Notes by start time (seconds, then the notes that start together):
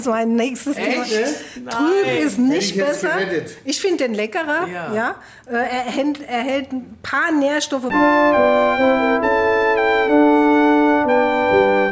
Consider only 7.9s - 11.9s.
7.90 D4 F4 D5 A5
8.32 B3 G5
8.76 C4 E4 C5
8.98 A#4
9.20 C#4 A4 A5
9.76 G5
10.07 D4 F#5
11.04 B3 B4 G5
11.51 G3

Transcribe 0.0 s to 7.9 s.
ist mein nächstes Thema. Echt? Trüb Nein. ist nicht ich besser. gerettet. Ich finde den leckerer. Ja. Ja. Äh, Er, hält, er hält ein paar Nährstoffe